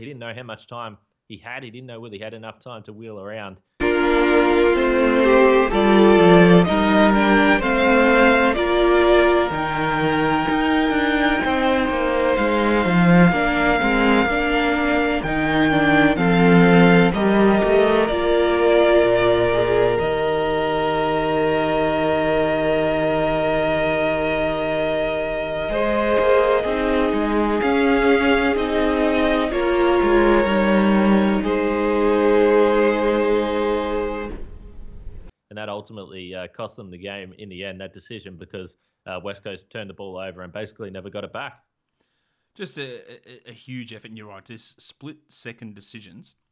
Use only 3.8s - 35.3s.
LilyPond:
<<
  \new Staff \with { instrumentName = "violin" } { \time 4/4 \tempo 4 = 63 ais'4 c''4 d''4 dis''8 g''8 | f''4 d''4 g''2~ | g''4 f''2. | g''4 f''4 dis''4 d''4~ |
d''4 dis''2.~ | dis''1~ | dis''4 f''4 dis''4 cis''4~ | cis''4 c''2. | }
  \new Staff \with { instrumentName = "violin" } { \time 4/4 f'4. g'8 a'4 ais'4 | c''4 ais'2. | c''2 ais'2~ | ais'4 a'4 ais'2~ |
ais'1~ | ais'2. c''4 | gis'2. ais'4~ | ais'4 gis'2. | }
  \new Staff \with { instrumentName = "viola" } { \time 4/4 d'4 c'4 f'4 dis'8 d'8 | c'4 f'4 dis'2~ | dis'2 d'8 c'8 d'4 | dis'8 d'8 c'4 g'4 f'4~ |
f'8 gis'8 g'2.~ | g'2. gis'4 | dis'4 cis'4 dis'4 f'4 | dis'1 | }
  \new Staff \with { instrumentName = "cello" } { \time 4/4 ais4 a4 g8 f8 g4 | a4 ais4 dis4 dis'8 d'8 | c'8 ais8 gis8 f8 ais8 gis8 ais4 | dis4 f4 g8 a8 ais4 |
ais,4 dis2.~ | dis2. gis8 ais8 | c'8 gis8 cis'4 c'4 ais8 gis8 | g4 gis2. | }
>>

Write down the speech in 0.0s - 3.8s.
He didn't know how much time he had. He didn't know whether he had enough time to wheel around.